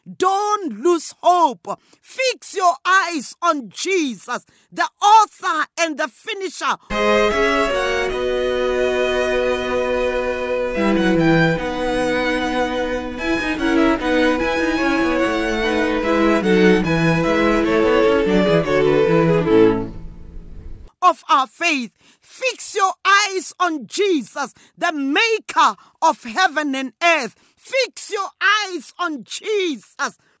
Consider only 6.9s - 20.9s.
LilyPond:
<<
  \new Staff \with { instrumentName = "violin" } { \time 4/4 \tempo 4 = 148 dis''4 e''4 fis''4 dis''4~ | dis''1~ | dis''4. e''8 fis''8 g''4 fis''8~ | fis''2.~ fis''8 gis''8~ |
gis''8 fis''8 e''8 fis''4 gis''4.~ | gis''8 fis''2 e''4 fis''8~ | fis''8 gis''4 e''4 cis''4. | d''4 cis''8 b'4. a'4 | }
  \new Staff \with { instrumentName = "violin" } { \time 4/4 c''4 cis''2 b'4~ | b'1~ | b'1~ | b'1~ |
b'8 ais'4 b'2 cis''8~ | cis''4. b'2 a'8~ | a'8 b'2 a'4.~ | a'8 gis'8 a'4. gis'8 e'4 | }
  \new Staff \with { instrumentName = "viola" } { \time 4/4 gis'2 fis'2~ | fis'1~ | fis'4. e'2 dis'8~ | dis'2.~ dis'8 e'8 |
dis'8 e'4 dis'4 e'4.~ | e'4. dis'4 e'4 dis'8~ | dis'8 e'2.~ e'8 | d'8 e'8 fis'4 e'8. d'16 cis'4 | }
  \new Staff \with { instrumentName = "cello" } { \time 4/4 gis4 cis'4 ais4 b4~ | b1~ | b4. g8 fis8 e4 b8~ | b2.~ b8 e'8 |
dis'8 cis'4 b4 e'8 dis'8 cis'8 | b8 a2 gis4 fis8~ | fis8 e4 gis4 a8 b8 cis'8 | fis8 e8 d4 e4 a,4 | }
>>